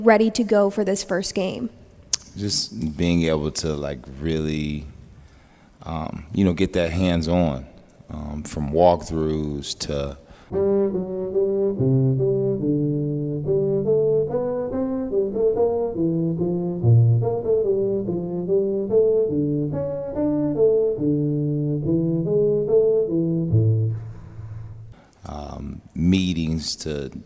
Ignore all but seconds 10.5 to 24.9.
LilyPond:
\new Staff \with { instrumentName = "tuba" } { \time 4/4 \tempo 4 = 143 g4 fis4 g4 c4 | g4 d2 g4 | a4 b4 c'4 g8 a8 | ais4 e4 f4 ais,4 |
ais8 a8 g4 f4 g4 | a4 d4 cis'4 d'4 | a4 d2 e4 | gis4 a4 e4 a,4 | }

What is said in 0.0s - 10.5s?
ready to go for this first game? Just being able to like really, um, you know, get that hands on um, from walkthroughs to